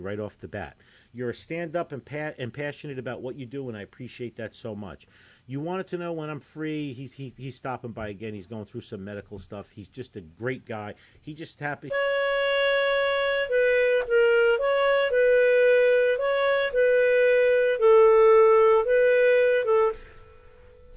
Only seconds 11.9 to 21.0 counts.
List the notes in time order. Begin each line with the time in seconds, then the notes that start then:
11.90 C#5
13.49 B4
14.07 A#4
14.58 C#5
15.11 B4
16.18 C#5
16.72 B4
17.79 A4
18.84 B4
19.65 A4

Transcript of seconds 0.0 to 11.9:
right off the bat. You're a stand up and, pa- and passionate about what you do, and I appreciate that so much. You wanted to know when I'm free. He's he, he's stopping by again. He's going through some medical stuff. He's just a great guy. He just happened.